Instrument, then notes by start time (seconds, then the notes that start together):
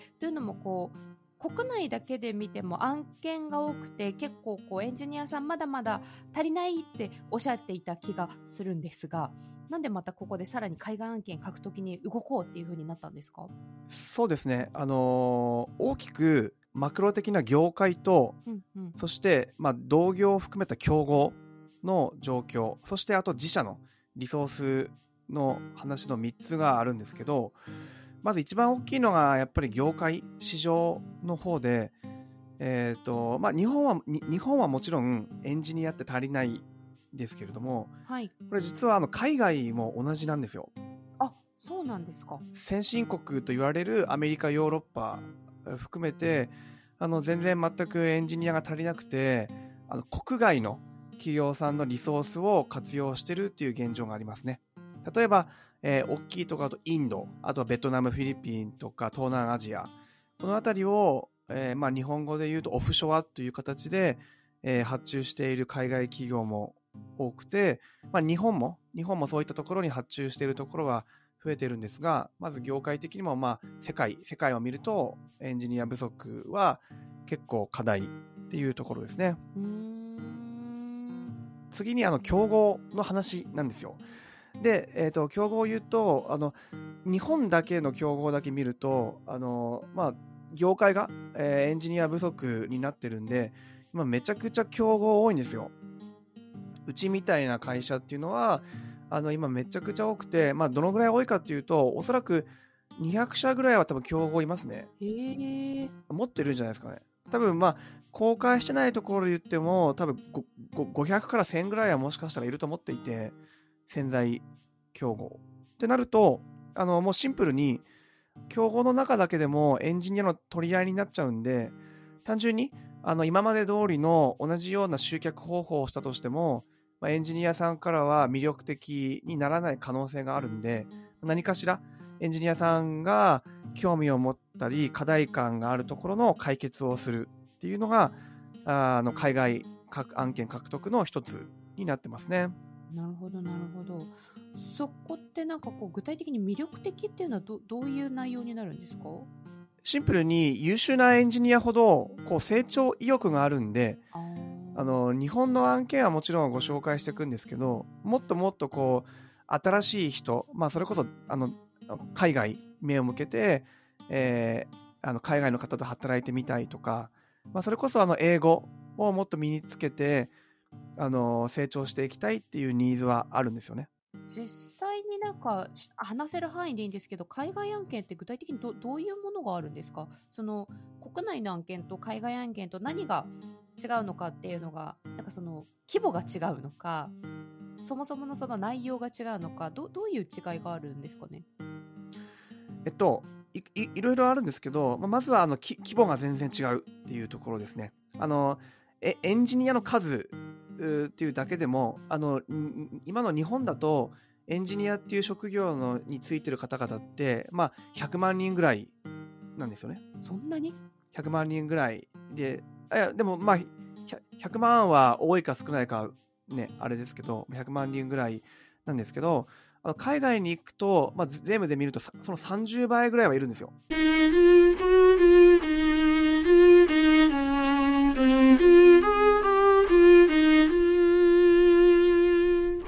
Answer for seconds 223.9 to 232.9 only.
viola
223.90 D#4
224.32 F4
224.79 F#4
225.17 F4
225.62 D#4
226.44 F4
226.88 D#4
227.29 C#4
228.15 C4
228.59 F4
229.02 G#4
229.42 G4
229.89 F4
230.28 D#4
230.68 F4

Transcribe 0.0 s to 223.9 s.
というのも、こう、国内だけで見ても案件が多くて結構こうエンジニアさんまだまだ足りないっておっしゃっていた気がするんですがなんでまたここでさらに海外案件獲得に動こうっていうふうになったんですか？そうですねあのー、大きくマクロ的な業界と、うんうん、そして、まあ、同業を含めた競合の状況、そしてあと自社のリソース の話の3つがあるんですけど、まず一番大きいのがやっぱり業界、市場の方で、えっ、ー、と、まあ、日本は、日本はもちろんエンジニアって足りないですけれども、はい。これ実はあの海外も同じなんですよ。あ、そうなんですか。先進国と言われるアメリカ、ヨーロッパ含めて、あの、全然全くエンジニアが足りなくて、あの、国外の企業さんのリソースを活用してるっていう現状がありますね。例えば、えー、大きいところだとインド、あとはベトナム、フィリピンとか東南アジア、このあたりを、えー、まあ日本語で言うとオフショアという形で、えー、発注している海外企業も多くて、まあ日本も、日本もそういったところに発注しているところは増えてるんですが、まず業界的にも、まあ、世界、世界を見ると、エンジニア不足は結構課題っていうところですね。次に、あの、競合の話なんですよ。で、えっ、ー、と、競合を言うと、あの、日本だけの競合だけ見ると、あの、まあ、業界が、えー、エンジニア不足になってるんで、今めちゃくちゃ競合多いんですよ。うちみたいな会社っていうのは、あの、今めちゃくちゃ多くて、まあ、どのぐらい多いかっていうと、おそらく 200社ぐらいは多分競合いますね。へ持ってるんじゃないですかね。多分まあ、公開してないところで言っても、多分 500から1000ぐらいはもしかしたらいると思っていて、潜在競合。ってなると、あの、もうシンプルに、競合の中だけでもエンジニアの取り合いになっちゃうんで、単純に、あの、今まで通りの同じような集客方法をしたとしても、まあ、エンジニアさんからは魅力的にならない可能性があるんで、何かしらエンジニアさんが興味を持ったり、課題感があるところの解決をするっていうのが、あの、海外案件獲得の一つになってますね。なるほど、なるほど。そこってなんかこう具体的に魅力的っていうのはどどういう内容になるんですか？シンプルに優秀なエンジニアほどこう成長意欲があるんで、あの、日本の案件はもちろんご紹介していくんですけど、もっともっとこう、新しい人、まあそれこそ、あの、海外目を向けて、えー、あの、海外の方と働いてみたいとか、まあそれこそあの、英語をもっと身につけて、あの、成長していきたいっていうニーズはあるんですよね。実際になんか話せる範囲でいいんですけど海外案件って具体的にどういうものがあるんですか？その国内の案件と海外案件と何が違うのかっていうのがなんかその規模が違うのかそもそものその内容が違うのかどどういう違いがあるんですかね？えっといいいろいろあるんですけど、ままずはあの規模が全然違うっていうところですね。あのえエンジニアの数っていうだけでもあの今の日本だと エンジニアっていう職業のについてる方々って、まあ、100万人ぐらい なんですよね。そんなに ?100 万人ぐらいで、いや、でもまあ、100万は多いか少ないか ね、あれですけど、100万人ぐらい なんですけど、あの海外に行くと、まあ、全部で見ると、その30倍ぐらいはいるんですよ。